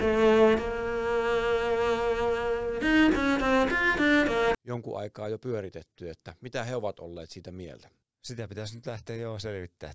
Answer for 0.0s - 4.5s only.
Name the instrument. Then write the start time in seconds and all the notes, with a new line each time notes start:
cello
0.00 A3
0.57 A#3
2.81 D#4
3.15 C#4
3.39 C4
3.70 F4
3.98 D4
4.26 A#3